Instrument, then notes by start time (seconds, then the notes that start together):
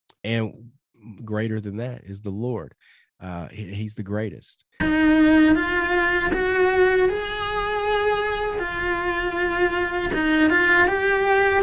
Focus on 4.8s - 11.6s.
cello
4.80 D#4
5.55 F4
6.33 F#4
7.09 G#4
8.59 F4
10.13 D#4
10.50 F4
10.87 G4